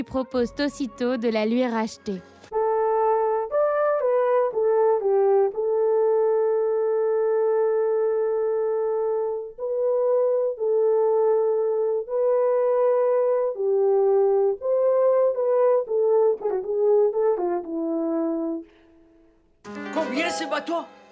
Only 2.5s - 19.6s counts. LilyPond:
\new Staff \with { instrumentName = "horn" } { \time 4/4 \tempo 4 = 119 a'2 d''4 b'4 | a'4 g'4 a'2~ | a'1~ | a'2 b'2 |
a'2. b'4~ | b'2 g'2 | c''4. b'4 a'4 gis'16 fis'16 | gis'4 a'8 f'8 e'2 | }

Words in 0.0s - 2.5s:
proposent aussitôt de la lui racheter.